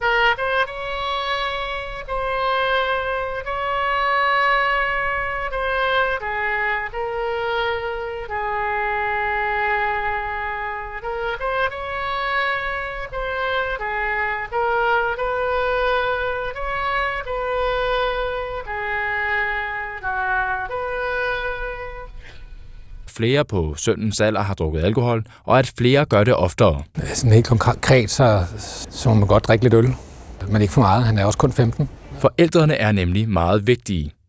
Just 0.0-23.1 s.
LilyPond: \new Staff \with { instrumentName = "oboe" } { \time 4/4 \tempo 4 = 87 ais'8 c''8 cis''2 c''4~ | c''4 cis''2. | c''4 gis'4 ais'2 | gis'1 |
ais'8 c''8 cis''2 c''4 | gis'4 ais'4 b'2 | cis''4 b'2 gis'4~ | gis'4 fis'4 b'2 | }